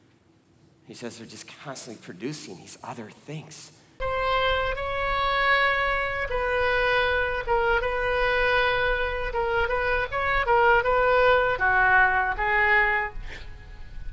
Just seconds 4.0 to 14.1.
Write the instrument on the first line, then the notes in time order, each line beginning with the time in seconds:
oboe
4.00 C5
4.75 C#5
6.30 B4
7.46 A#4
7.81 B4
9.33 A#4
9.68 B4
10.11 C#5
10.46 A#4
10.83 B4
11.58 F#4
12.37 G#4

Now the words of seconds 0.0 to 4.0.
He says they're just constantly producing these other things